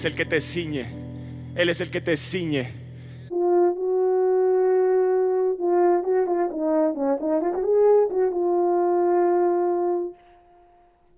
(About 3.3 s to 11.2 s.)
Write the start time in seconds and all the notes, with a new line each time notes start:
3.30 F4
3.75 F#4
5.58 F4
6.03 F#4
6.26 F4
6.51 D#4
6.94 C#4
7.20 D#4
7.41 F4
7.54 F#4
7.63 G#4
8.10 F#4
8.31 F4